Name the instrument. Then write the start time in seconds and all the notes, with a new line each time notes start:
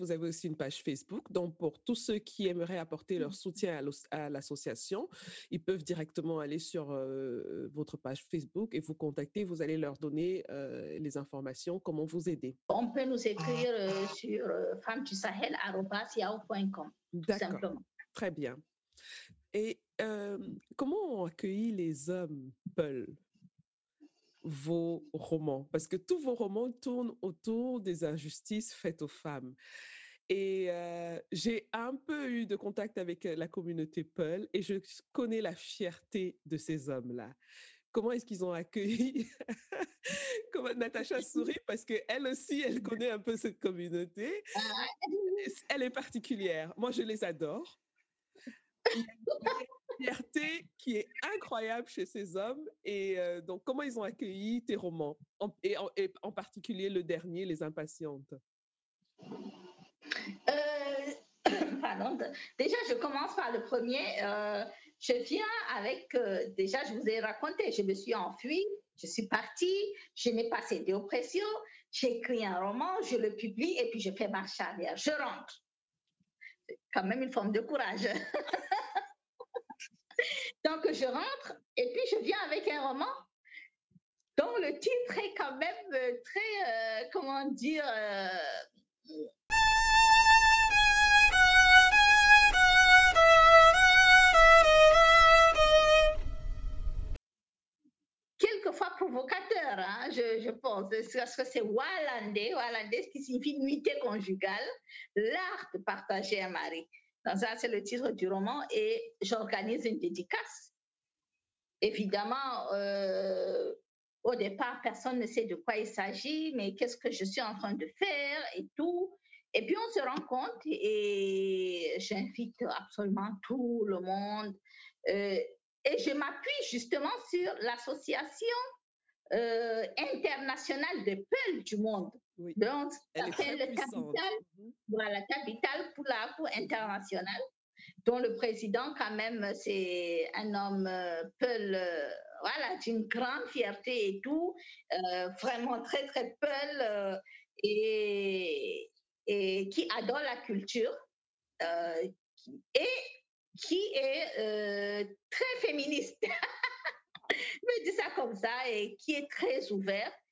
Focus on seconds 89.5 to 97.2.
violin
89.50 A5
90.70 G#5
91.32 F#5
91.91 G#5
92.53 F#5
93.15 E5
93.73 F#5
94.33 E5
94.63 D#5
94.92 E5
95.55 D#5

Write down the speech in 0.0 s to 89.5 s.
Vous avez aussi une page Facebook. Donc, pour tous ceux qui aimeraient apporter leur soutien à l'association, ils peuvent directement aller sur euh, votre page Facebook et vous contacter. Vous allez leur donner euh, les informations, comment vous aider. On peut nous écrire sur femmesdusahel.com. D'accord. Très bien. Et comment ont accueilli les hommes, Paul, vos romans? Parce que tous vos romans tournent autour des injustices faites aux femmes. Et j'ai un peu eu de contact avec la communauté Peul et je connais la fierté de ces hommes-là. Comment est-ce qu'ils ont accueilli Comment Natacha sourit? Parce qu'elle aussi, elle connaît un peu cette communauté. Elle est particulière. Moi, je les adore il y a fierté qui est incroyable chez ces hommes. Et euh, donc, comment ils ont accueilli tes romans, et, en, particulier le dernier, Les Impatientes euh. Déjà, je commence par le premier. Euh, je viens avec, déjà, je vous ai raconté, je me suis enfuie, je suis partie, je n'ai pas cédé aux pressions, j'écris un roman, je le publie et puis je fais marche arrière. Je rentre. C'est quand même une forme de courage. Donc, je rentre et puis je viens avec un roman dont le titre est quand même euh, très, euh, comment dire, euh,